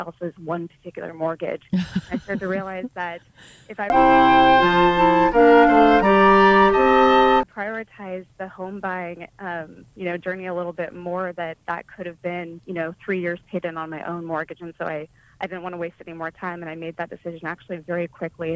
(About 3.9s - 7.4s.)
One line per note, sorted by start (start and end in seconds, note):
3.90 4.61 C3
3.90 4.57 E4
3.90 5.31 C5
3.90 4.61 G5
4.57 5.32 F3
4.57 4.92 F4
4.57 5.32 A5
4.96 5.31 E4
5.31 5.67 A#3
5.31 6.03 D4
5.31 5.67 A#4
5.31 6.00 F5
5.67 6.00 A3
5.67 6.03 C5
6.00 6.71 G3
6.00 7.43 G4
6.00 6.72 D5
6.00 6.71 A#5
6.72 7.43 C4
6.72 7.42 D#5
6.72 7.43 A5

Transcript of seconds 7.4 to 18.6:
prioritized the home buying, um, you know, journey a little bit more, that that could have been, you know, three years paid in on my own mortgage. And so I, I didn't want to waste any more time, and I made that decision actually very quickly.